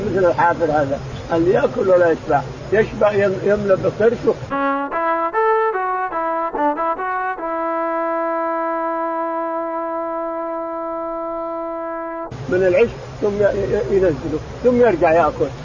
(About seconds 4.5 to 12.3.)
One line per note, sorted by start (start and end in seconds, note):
4.50 4.91 C#4
4.92 5.33 E4
5.33 5.73 A4
5.73 6.11 F#4
6.11 6.52 E4
6.55 6.76 D4
6.76 6.97 E4
6.97 7.38 F#4
7.38 12.31 E4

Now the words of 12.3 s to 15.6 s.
من العش ثم ينزله. ثم يرجع يأكل.